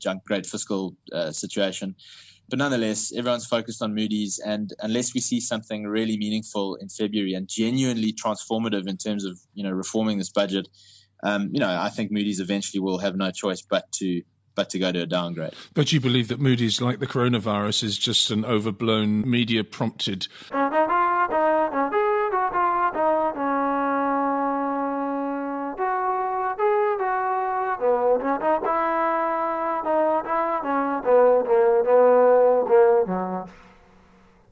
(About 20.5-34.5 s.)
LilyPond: \new Staff \with { instrumentName = "trombone" } { \time 4/4 \tempo 4 = 148 cis'8 dis'8 f'4 dis'4 cis'8 gis'8~ | gis'8 fis'8 f'4 dis'4 cis'4~ | cis'1~ | cis'4 fis'2 gis'4 |
fis'2 b4 cis'8 dis'8 | e'2. dis'4 | e'4 cis'4 b4 ais4 | b2 ais4 fis4 | }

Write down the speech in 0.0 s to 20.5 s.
junk grade fiscal uh, situation but nonetheless, everyone's focused on Moody's, and unless we see something really meaningful in February and genuinely transformative in terms of you know reforming this budget, um, you know, I think Moody's eventually will have no choice but to but to go to a downgrade. But you believe that Moody's, like the coronavirus, is just an overblown media prompted,